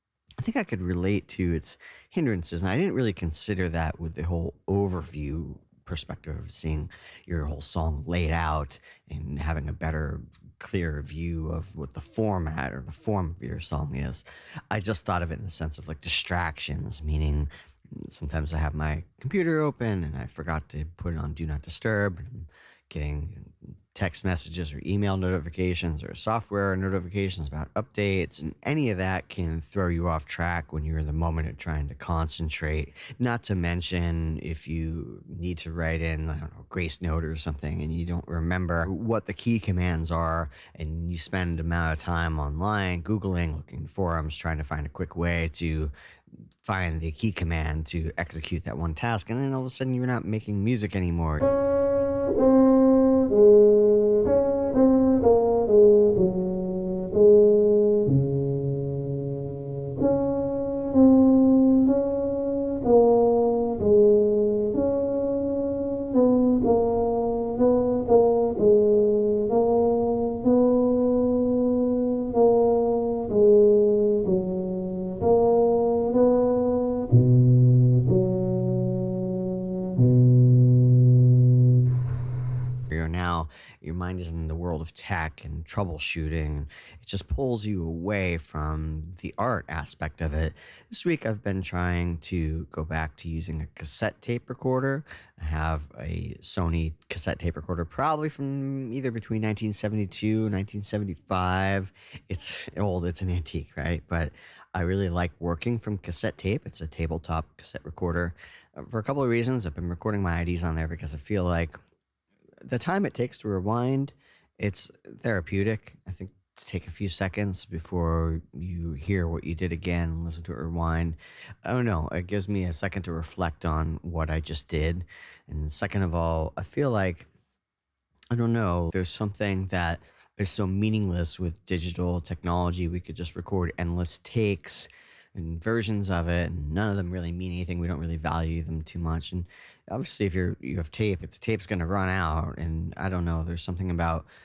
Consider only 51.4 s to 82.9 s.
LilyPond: \new Staff \with { instrumentName = "tuba" } { \time 4/4 \tempo 4 = 63 cis'4 c'4 gis4 cis'8 c'8 | ais8 gis8 fis4 gis4 cis4~ | cis4 cis'4 c'4 cis'4 | ais4 gis4 cis'4. b8 |
ais4 b8 ais8 gis4 ais4 | b2 ais4 gis4 | fis4 ais4 b4 b,4 | fis2 b,2 | }